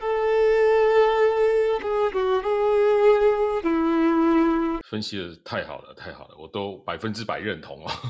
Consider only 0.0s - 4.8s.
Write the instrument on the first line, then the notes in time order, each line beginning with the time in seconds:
violin
0.00 A4
1.82 G#4
2.13 F#4
2.43 G#4
3.63 E4